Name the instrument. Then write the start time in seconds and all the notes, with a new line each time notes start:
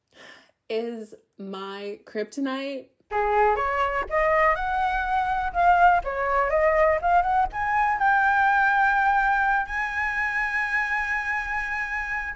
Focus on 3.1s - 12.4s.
flute
3.11 G#4
3.56 C#5
4.09 D#5
4.55 F#5
5.52 F5
6.04 C#5
6.49 D#5
7.01 F5
7.22 F#5
7.52 G#5
7.98 G5
9.66 G#5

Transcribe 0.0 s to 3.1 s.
is my kryptonite